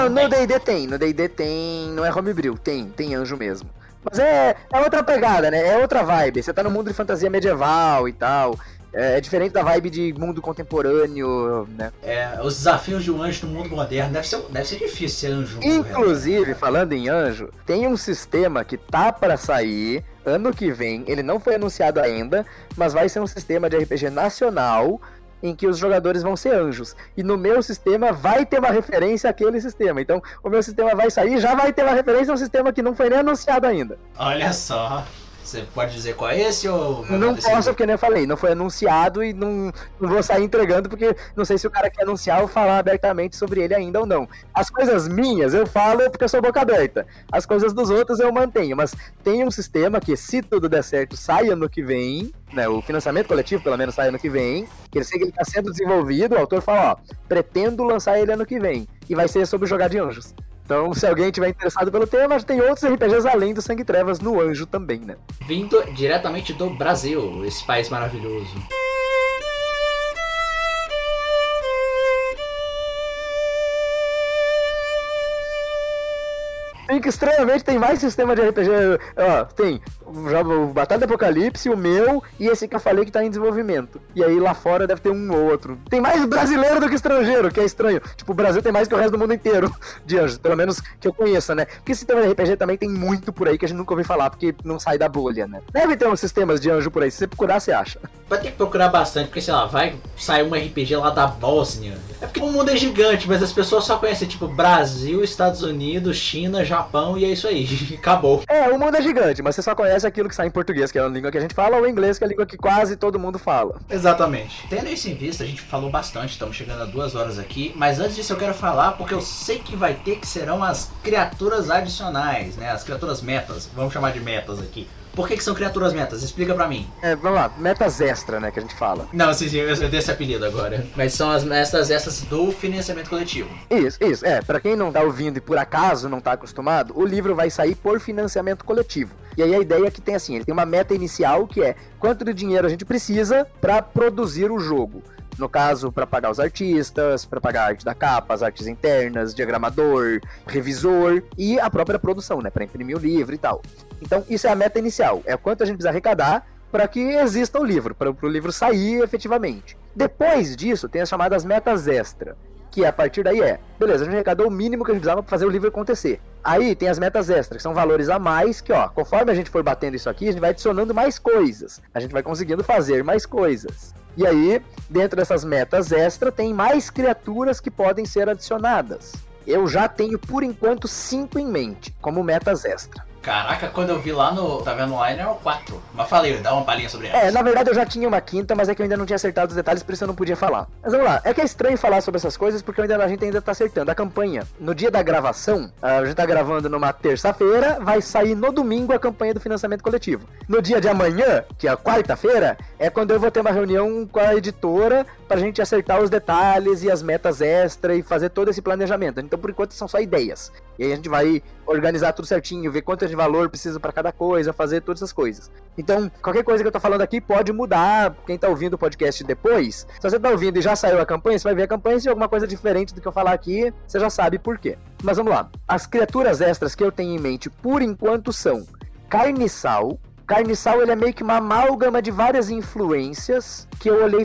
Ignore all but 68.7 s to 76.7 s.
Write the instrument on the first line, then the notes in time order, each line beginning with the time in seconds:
violin
68.70 C5
69.41 D5
70.15 E5
70.89 D5
71.61 C5
72.37 D5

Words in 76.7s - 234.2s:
Tem que estranhamente tem mais sistema de RPG. Ó, tem o Batalha do Apocalipse, o meu e esse que eu falei que tá em desenvolvimento. E aí lá fora deve ter um ou outro. Tem mais brasileiro do que estrangeiro, que é estranho. Tipo, o Brasil tem mais que o resto do mundo inteiro de anjos, pelo menos que eu conheça, né? Porque sistema de RPG também tem muito por aí que a gente nunca ouviu falar, porque não sai da bolha, né? Deve ter uns sistemas de anjo por aí, se você procurar, você acha. Vai ter que procurar bastante, porque sei lá, vai sair um RPG lá da Bósnia. É porque o mundo é gigante, mas as pessoas só conhecem tipo Brasil, Estados Unidos, China, Japão e é isso aí. Acabou. É, o mundo é gigante, mas você só conhece aquilo que sai em português, que é a língua que a gente fala, ou inglês, que é a língua que quase todo mundo fala. Exatamente. Tendo isso em vista, a gente falou bastante, estamos chegando a duas horas aqui, mas antes disso eu quero falar, porque eu sei que vai ter que serão as criaturas adicionais, né? As criaturas metas, vamos chamar de metas aqui. Por que, que são criaturas metas? Explica pra mim. É, vamos lá, metas extra, né, que a gente fala. Não, sim, sim, eu dei esse apelido agora. Mas são as metas extras do financiamento coletivo. Isso, isso. É, pra quem não tá ouvindo e por acaso não tá acostumado, o livro vai sair por financiamento coletivo. E aí a ideia é que tem assim, ele tem uma meta inicial que é quanto de dinheiro a gente precisa para produzir o jogo. No caso, para pagar os artistas, para pagar a arte da capa, as artes internas, diagramador, revisor e a própria produção, né, para imprimir o livro e tal. Então, isso é a meta inicial, é quanto a gente precisa arrecadar para que exista o livro, para o livro sair efetivamente. Depois disso, tem as chamadas metas extra, que a partir daí é, beleza, a gente arrecadou o mínimo que a gente precisava para fazer o livro acontecer. Aí tem as metas extras, que são valores a mais, que ó, conforme a gente for batendo isso aqui, a gente vai adicionando mais coisas. A gente vai conseguindo fazer mais coisas. E aí, dentro dessas metas extra, tem mais criaturas que podem ser adicionadas. Eu já tenho, por enquanto, cinco em mente, como metas extra. Caraca, quando eu vi lá no Tá vendo online é o 4. Mas falei, dá uma palhinha sobre ela. É, na verdade eu já tinha uma quinta, mas é que eu ainda não tinha acertado os detalhes, por isso eu não podia falar. Mas vamos lá, é que é estranho falar sobre essas coisas porque ainda, a gente ainda tá acertando. A campanha, no dia da gravação, a gente tá gravando numa terça-feira, vai sair no domingo a campanha do financiamento coletivo. No dia de amanhã, que é a quarta-feira, é quando eu vou ter uma reunião com a editora pra gente acertar os detalhes e as metas extra e fazer todo esse planejamento. Então por enquanto são só ideias. E aí a gente vai organizar tudo certinho, ver quanto de valor precisa para cada coisa, fazer todas essas coisas. Então, qualquer coisa que eu tô falando aqui pode mudar. Quem tá ouvindo o podcast depois, se você tá ouvindo e já saiu a campanha, você vai ver a campanha. Se alguma coisa diferente do que eu falar aqui, você já sabe por quê. Mas vamos lá. As criaturas extras que eu tenho em mente por enquanto são Carniçal, Carniçal ele é meio que uma amálgama de várias influências que eu olhei e